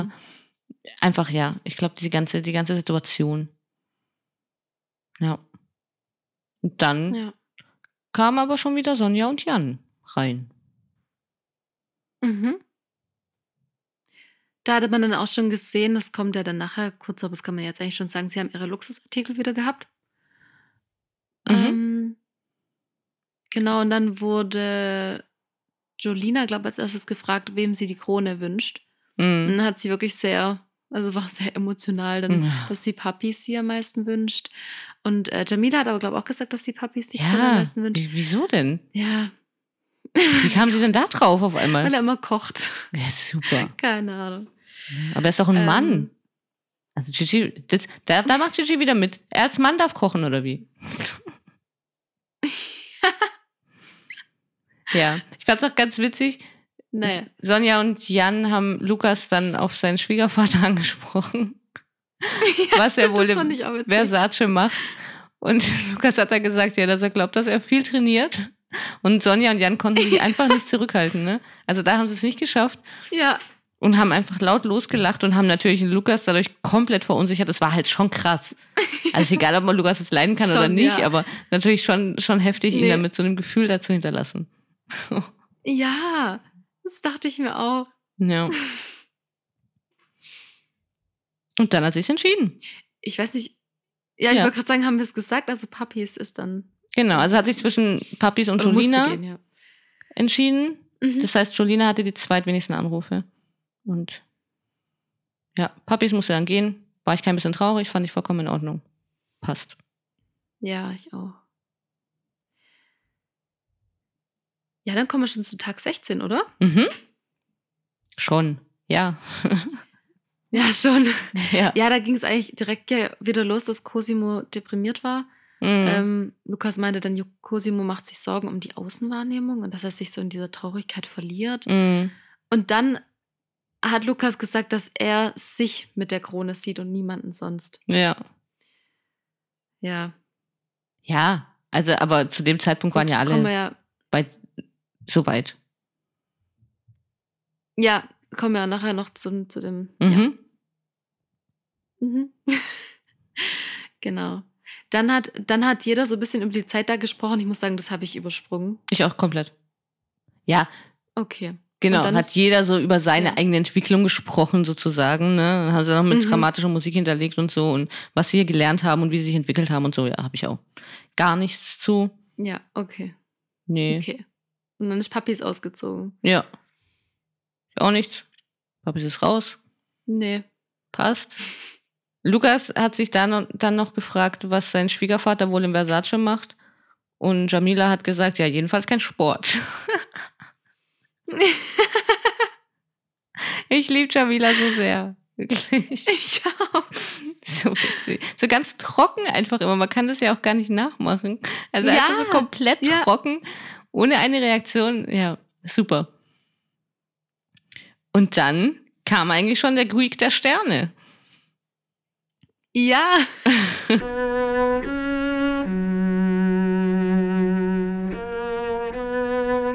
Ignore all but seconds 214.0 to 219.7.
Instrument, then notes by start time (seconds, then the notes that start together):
cello
214.00 B3
214.84 C#4
215.65 F#3
218.13 A#3
218.94 B3